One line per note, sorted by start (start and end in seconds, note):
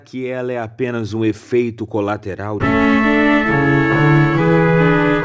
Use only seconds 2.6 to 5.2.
2.60 3.48 A3
2.60 3.02 C#4
2.60 4.38 A4
2.60 3.50 E5
3.04 3.44 D4
3.44 3.92 C#3
3.44 4.77 E4
3.44 4.37 C#5
3.93 4.35 D3
4.35 5.23 E3
4.35 5.24 G#4
4.35 5.24 B4
4.78 5.22 D4